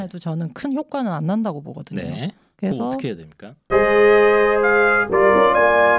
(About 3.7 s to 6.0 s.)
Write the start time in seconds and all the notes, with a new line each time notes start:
3.70 G#3 G#4 C5 D#5
4.62 F5
5.09 G3 F4 A#4 D5
5.34 C#4
5.53 A#3 D5 G#5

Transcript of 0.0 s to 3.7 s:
해도 저는 큰 효과는 안 난다고 보거든요. 네. 그래서 어떻게 해야 됩니까?